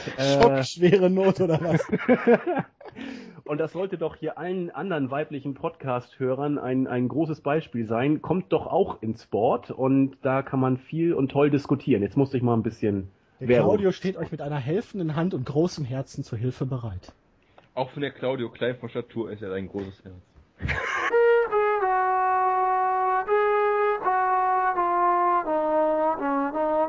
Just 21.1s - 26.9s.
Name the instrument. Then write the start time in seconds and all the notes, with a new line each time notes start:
trombone
21.10 A#4
21.51 G#4
21.81 F#4
23.27 G#4
24.04 F#4
24.75 F4
25.45 D#4
26.18 C#4
26.53 D#4